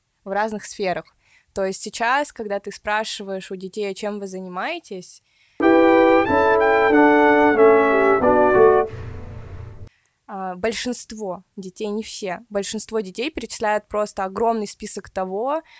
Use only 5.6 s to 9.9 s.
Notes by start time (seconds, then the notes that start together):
5.60 E4 G4 B4 G5
6.25 C#4 E4 A4 A5
6.60 G5
6.89 D4 F#5
7.53 A3 C#4 E5
7.89 G4
8.20 B3 D4 F#4 D5
8.53 A3 F#4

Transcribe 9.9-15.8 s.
а, большинство детей, не все, большинство детей перечисляют просто огромный список того,